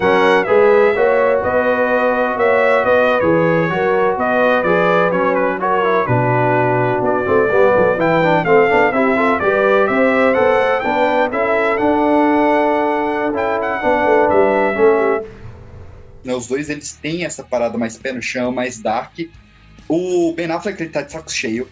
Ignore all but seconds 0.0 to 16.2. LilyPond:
<<
  \new Staff \with { instrumentName = "trumpet" } { \time 4/4 \tempo 4 = 126 fis''4 e''2 dis''4~ | dis''4 e''4 dis''8. cis''4~ cis''16~ | cis''8. dis''4 d''4 cis''8 b'8 cis''16~ | cis''8. b'2 d''4~ d''16~ |
d''8. g''4 f''4 e''4 d''16~ | d''8. e''4 fis''4 g''4 e''16~ | e''8. fis''2.~ fis''16 | g''8 fis''4. e''2 | }
  \new Staff \with { instrumentName = "horn" } { \time 4/4 ais'4 b'4 cis''4 b'4~ | b'4 cis''4 b'4.~ b'16 ais'16~ | ais'8. b'2. ais'16~ | ais'8. fis'2. g'16~ |
g'16 a'8 b'4 a'4 g'8 a'8 b'16~ | b'8. c''2 b'4 a'16~ | a'1~ | a'4 b'2 a'8 g'8 | }
  \new Staff \with { instrumentName = "trombone" } { \time 4/4 cis'4 gis'4 fis'2~ | fis'2~ fis'8. gis'4 fis'16~ | fis'4.~ fis'16 gis'4 cis'4 fis'16~ | fis'16 e'8 d'2~ d'8 c'8 b16~ |
b8. e'8 d'8 c'8 d'8 e'8 f'8 g'16~ | g'4.~ g'16 a'4 d'4 e'16~ | e'8. d'2.~ d'16 | e'4 d'2 cis'4 | }
  \new Staff \with { instrumentName = "tuba" } { \time 4/4 fis4 gis4 ais4 b4~ | b4 ais4 b8. e4 fis16~ | fis8. b4 f4 fis4~ fis16~ | fis8. b,2 b8 a8 g16~ |
g16 fis8 e4 a8 b8 c'4 g16~ | g8. c'4 b8 a8 b4 cis'16~ | cis'8. d'2.~ d'16 | cis'4 b8 a8 g4 a4 | }
>>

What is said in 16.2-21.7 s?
né? Os dois, eles têm essa parada mais pé no chão, mais dark. O Ben Affleck, ele tá de saco cheio.